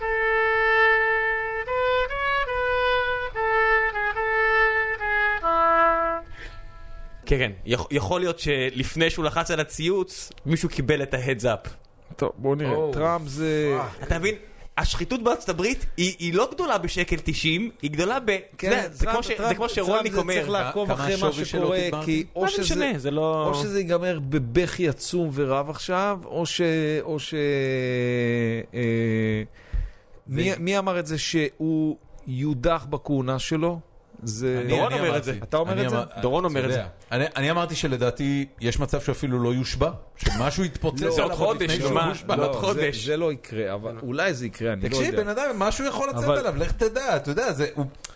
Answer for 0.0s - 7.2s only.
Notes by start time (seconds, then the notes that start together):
0.00 A4
1.66 B4
2.09 C#5
2.46 B4
3.34 A4
3.93 G#4
4.15 A4
4.99 G#4
5.41 E4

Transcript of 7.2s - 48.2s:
כן, כן. יכול- יכול להיות שלפני שהוא לחץ על הציוץ, מישהו קיבל את ה heads up. טוב, בוא נראה, או, טראמפ זה... אתה מבין? השחיתות בארצות הברית היא, היא לא גדולה בשקל 90, היא גדולה ב... אתה יודע, זה, כמו ש, זה כמו שרולניק אומר. צריך לעקוב כמה אחרי מה שקורה, כי? או שזה... משנה? זה לא... או שזה ייגמר בבכי עצום ורב עכשיו, או ש... או ש... אה, מי, מי אמר את זה שהוא יודח בכהונה שלו? זה... דורון אומר את. זה. אתה אומר את זה? דורון אומר את יודע. אני- אמרתי שלדעתי יש מצב שאפילו לא יושבע, שמשהו יתפוצץ זה עוד עליו עוד חודש, לפני שהוא מה? מושבע. לא, לא, עוד זה, חודש. זה לא יקרה, אבל אולי זה יקרה, אני לא תקשיב, יודע. בן אדם, משהו יכול לצאת עליו, לך תדע, אתה יודע, זה, הוא,